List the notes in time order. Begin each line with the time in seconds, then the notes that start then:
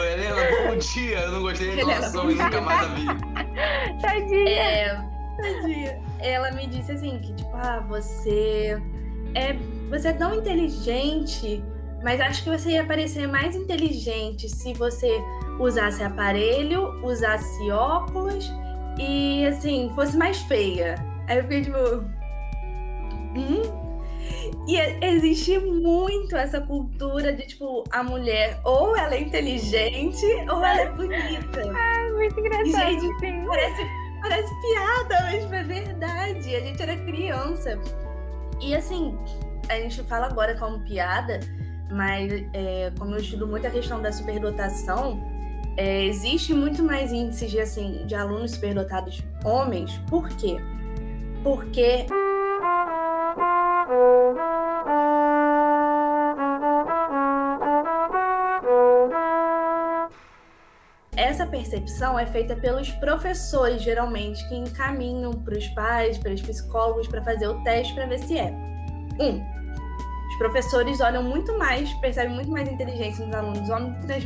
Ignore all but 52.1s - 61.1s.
52.10 G4
52.61 F4
52.86 E4
53.39 F4
53.87 B3
54.35 E4
54.86 D4
56.36 C#4
56.60 D4
56.87 E4
57.09 C#4
57.63 D4
57.84 E4
58.12 F#4
58.62 B3
59.10 E4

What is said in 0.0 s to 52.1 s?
Helena, bom dia, eu não gostei da relação e nunca mais a vi. Tadinha. É, tadinha. Ela me disse assim, que tipo, ah, você é, você é tão inteligente, mas acho que você ia parecer mais inteligente se você usasse aparelho, usasse óculos e, assim, fosse mais feia. Aí eu fiquei tipo. Hum? E existe muito essa cultura de, tipo, a mulher ou ela é inteligente ou ela é bonita. Ah, muito engraçado. E, gente, parece, parece piada, mas é verdade. A gente era criança. E assim, a gente fala agora como piada, mas é, como eu estudo muito a questão da superdotação, é, existe muito mais índices de, assim, de alunos superdotados homens. Por quê? Porque